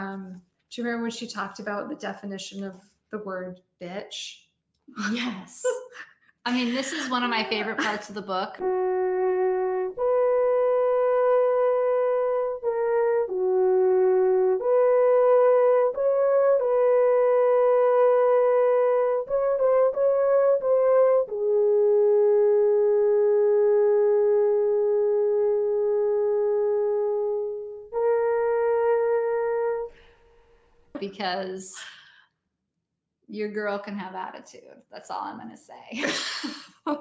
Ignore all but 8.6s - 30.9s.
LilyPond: \new Staff \with { instrumentName = "horn" } { \time 4/4 \tempo 4 = 90 fis'2 b'2~ | b'2 ais'4 fis'4~ | fis'4 b'2 cis''4 | b'1 |
cis''8 c''8 cis''4 c''4 gis'4~ | gis'1~ | gis'1~ | gis'4 ais'2. | }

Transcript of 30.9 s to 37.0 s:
because your girl can have attitude. That's all I'm going to say.